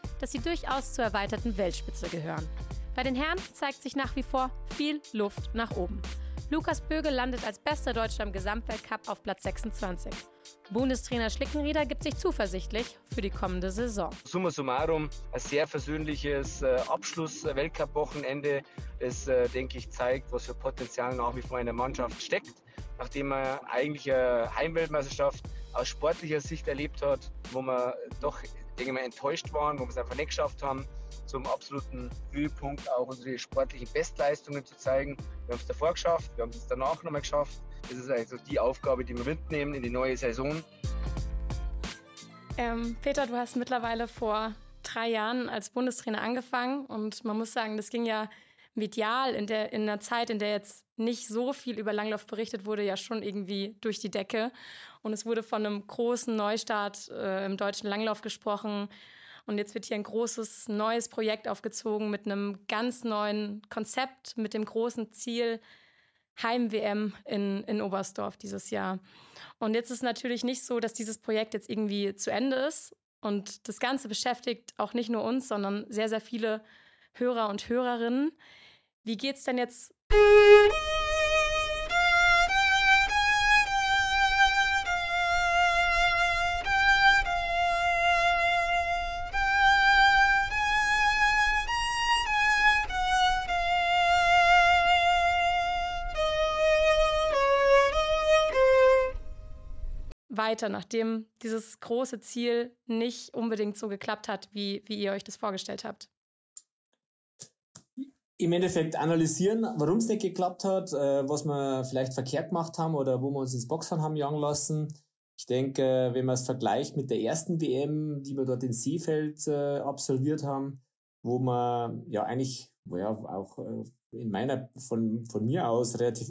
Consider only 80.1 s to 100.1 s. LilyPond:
\new Staff \with { instrumentName = "violin" } { \time 4/4 \tempo 4 = 101 gis'4 dis''2 f''4 | g''4 gis''4 g''2 | f''2. g''4 | f''2.~ f''8 g''8~ |
g''4. gis''2 ais''8~ | ais''8 gis''4 fis''4 f''4.~ | f''2. dis''4~ | dis''4 cis''4 dis''4 c''4 | }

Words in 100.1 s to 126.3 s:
weiter, nachdem dieses große Ziel nicht unbedingt so geklappt hat, wie, wie ihr euch das vorgestellt habt? Im Endeffekt analysieren, warum es nicht geklappt hat, äh, was wir vielleicht verkehrt gemacht haben oder wo wir uns ins Boxen haben jagen lassen. Ich denke, wenn man es vergleicht mit der ersten WM, die wir dort in Seefeld äh, absolviert haben, wo man ja eigentlich, wo ja auch äh, in meiner, von, von mir aus relativ